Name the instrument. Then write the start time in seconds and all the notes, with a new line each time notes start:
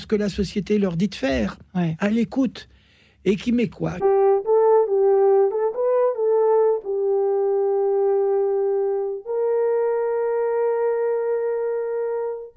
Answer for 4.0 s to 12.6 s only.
horn
4.00 G4
4.44 A4
4.87 G4
5.51 A4
5.74 B4
6.15 A4
6.84 G4
9.25 A#4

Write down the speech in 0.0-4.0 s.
que la société leur dit de faire, Ouais. à l'écoute, et qui met quoi?